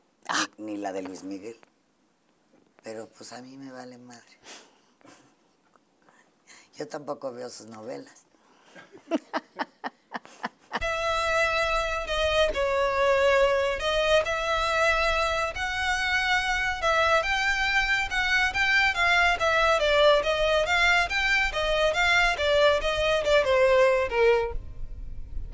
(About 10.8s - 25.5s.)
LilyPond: \new Staff \with { instrumentName = "violin" } { \time 4/4 \tempo 4 = 140 e''2. dis''4 | cis''2. dis''4 | e''2. fis''4~ | fis''2 e''4 g''4~ |
g''4 fis''4 g''4 f''4 | e''4 d''4 dis''4 f''4 | g''4 dis''4 f''4 d''4 | dis''4 d''8 c''4. ais'4 | }